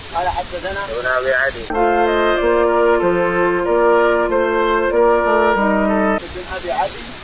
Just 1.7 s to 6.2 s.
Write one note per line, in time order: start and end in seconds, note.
1.70 2.34 A3
1.70 5.57 F4
1.70 2.67 C5
1.70 2.06 F5
2.06 2.36 D#5
2.36 3.01 A#3
2.36 3.00 D5
2.67 2.98 A#4
2.98 3.65 F3
2.98 3.62 A4
2.98 3.65 C5
3.64 4.28 A#3
3.64 4.28 A#4
3.64 4.29 D5
4.28 4.90 A3
4.28 4.93 C5
4.28 4.91 C5
4.90 5.22 A#3
4.90 5.88 A#4
4.90 5.54 D5
5.24 5.54 A3
5.54 6.18 G3
5.54 6.18 D#4
5.54 6.18 D#5
5.88 6.18 A4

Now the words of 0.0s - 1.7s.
قال حدثنا ابن أبي عدي.